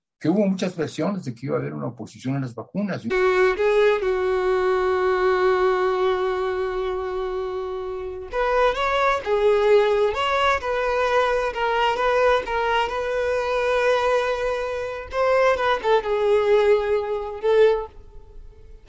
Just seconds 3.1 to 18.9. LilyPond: \new Staff \with { instrumentName = "violin" } { \time 4/4 \tempo 4 = 130 fis'4 gis'4 fis'2~ | fis'1~ | fis'2.~ fis'16 b'8.~ | b'16 cis''4 gis'2 cis''8.~ |
cis''16 b'2 ais'4 b'8.~ | b'16 ais'4 b'2~ b'8.~ | b'2 c''4 b'8 a'8 | gis'2. a'4 | }